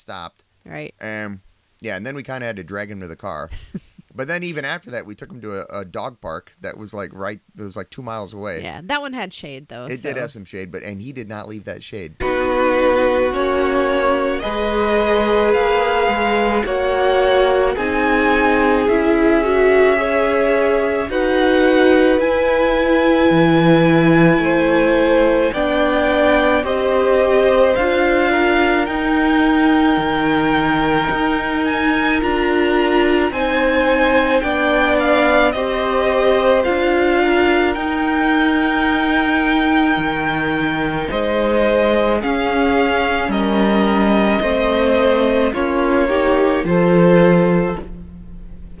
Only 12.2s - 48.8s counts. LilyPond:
<<
  \new Staff \with { instrumentName = "violin" } { \time 4/4 \tempo 4 = 54 b'4 cis''4 dis''4 f''4 | fis''4 gis''4 e''2 | fis''4 gis''2. | g''4 dis''4 f''4 g''4~ |
g''4. gis''8 ais''4 gis''4 | g''8 f''8 dis''4 f''4 g''4~ | g''2 dis''4 f''4 | dis''2 cis''4 c''4 | }
  \new Staff \with { instrumentName = "violin" } { \time 4/4 fis'2 b'2 | cis''4 gis'2 cis''4 | b'2. c''4 | d''4 c''4. ais'4.~ |
ais'2. c''4 | d''4 c''4. ais'4.~ | ais'2 c''4 gis'4 | ais'4 c''4 f'8 g'8 a'4 | }
  \new Staff \with { instrumentName = "viola" } { \time 4/4 dis'4 cis'4 gis'2 | fis'4 dis'4 e'8 fis'8 gis'4 | fis'4 e'2. | d'4 g'4 f'4 dis'4~ |
dis'2 f'4 dis'4 | d'4 g'4 f'4 dis'4~ | dis'2. cis'4~ | cis'4 c'4 cis'8 dis'8 f'4 | }
  \new Staff \with { instrumentName = "cello" } { \time 4/4 b4 ais4 gis4 ais8 gis8 | ais4 c'4 cis'2 | dis'4 e'4 e4 a4 | b4 c'4 d'4 dis'4 |
dis4 dis'4 d'4 c'4 | b4 c'4 d'4 dis'4~ | dis'4 dis4 gis4 cis'4 | g4 a4 ais4 f4 | }
>>